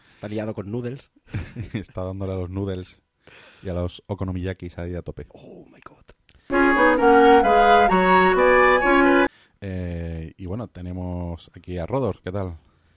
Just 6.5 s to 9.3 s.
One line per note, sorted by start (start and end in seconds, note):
6.50 6.74 C#4
6.50 6.74 F4
6.50 6.97 G#4
6.50 6.96 C#5
6.75 6.99 B3
6.75 6.96 D#4
6.96 7.43 A#3
6.96 7.42 C#4
6.96 7.42 A#4
6.96 7.43 F#5
7.42 7.89 G#3
7.42 7.87 G#4
7.42 7.89 B4
7.42 7.88 F5
7.87 8.34 F#3
7.87 8.79 F#4
7.87 8.36 C#5
7.87 8.34 A#5
8.34 8.80 B3
8.34 8.80 D5
8.34 9.27 G#5
8.80 9.27 C#4
8.80 9.27 F4
8.80 9.03 C#5
9.04 9.27 B4